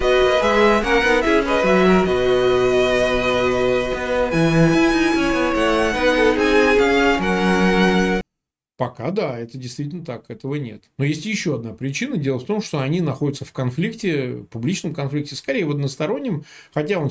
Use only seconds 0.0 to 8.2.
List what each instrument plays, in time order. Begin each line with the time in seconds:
0.00 cello B3, viola F#4, violin B4 D#5
0.21 cello A#3
0.40 cello G#3, viola G#4, violin E5
0.82 cello A#3, viola C#4, violin A#4 F#5
1.03 cello B3, viola D#4
1.21 cello C#4, viola E4, violin G#4 E5
1.44 viola G#4, violin B4 D#5
1.63 cello F#3, viola F#4, violin E5
1.87 violin A#4
2.05 cello B2, violin B4 D#5
3.94 cello B3
4.30 cello E3, viola E4, violin G#5
4.73 cello E4
4.92 cello D#4
5.15 cello C#4, violin C#5
5.33 cello B3
5.54 cello A3, violin F#5
5.92 cello B3, viola D#4, violin B4
6.16 violin A4
6.35 cello C4, violin G#4 G#5
6.74 viola C#4, cello C#4, violin F5
7.18 cello F#3, violin A#4 F#5